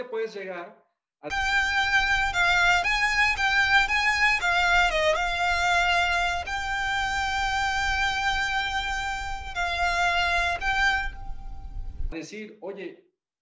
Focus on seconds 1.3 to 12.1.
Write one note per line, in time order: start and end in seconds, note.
1.30 2.33 G5
2.33 2.84 F5
2.84 3.35 G#5
3.37 3.88 G5
3.88 4.40 G#5
4.41 4.90 F5
4.90 5.15 D#5
5.15 6.44 F5
6.46 9.54 G5
9.54 10.58 F5
10.60 11.12 G5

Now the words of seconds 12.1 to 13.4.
decir, oye,